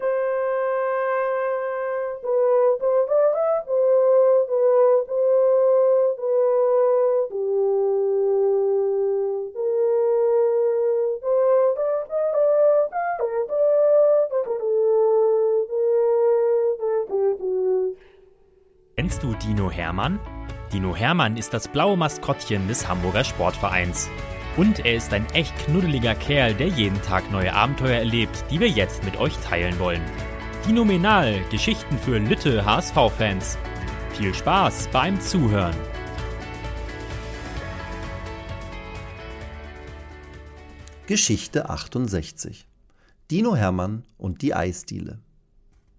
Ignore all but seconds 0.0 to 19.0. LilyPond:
\new Staff \with { instrumentName = "horn" } { \time 4/4 \tempo 4 = 107 c''1 | b'4 c''8 d''8 e''8 c''4. | b'4 c''2 b'4~ | b'4 g'2.~ |
g'4 ais'2. | c''4 d''8 dis''8 d''4 f''8 ais'8 | d''4. c''16 ais'16 a'2 | ais'2 a'8 g'8 fis'4 | }